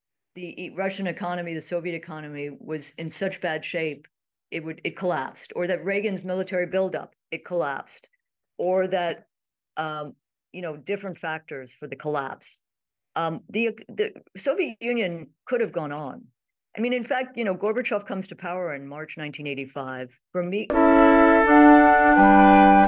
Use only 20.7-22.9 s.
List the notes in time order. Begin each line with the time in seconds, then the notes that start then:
20.70 C#4 E4 A4 E5
21.43 D4 F#5
22.15 G3 B4 G5